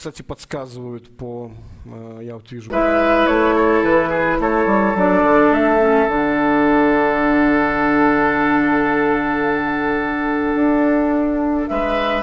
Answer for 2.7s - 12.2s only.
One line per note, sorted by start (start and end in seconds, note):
2.70 3.26 G#3
2.70 4.95 E4
2.70 3.55 B4
2.70 3.26 E5
3.26 3.82 A3
3.26 3.82 C#5
3.55 4.09 A4
3.82 4.38 E3
3.82 4.40 B4
4.09 4.37 G#4
4.39 4.66 A3
4.39 11.70 A4
4.39 4.97 C#5
4.66 4.94 G3
4.94 5.22 F#3
4.94 5.79 D4
4.94 5.53 D5
5.23 5.50 D3
5.50 6.06 A3
5.50 6.08 E5
5.79 6.07 C#4
6.07 10.54 D3
6.07 12.23 D4
6.07 11.68 F#5
10.54 11.67 D4
11.68 12.23 G#3
11.68 12.23 B4
11.68 12.23 E5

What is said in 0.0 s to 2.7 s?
кстати, подсказывают по, э, я вот вижу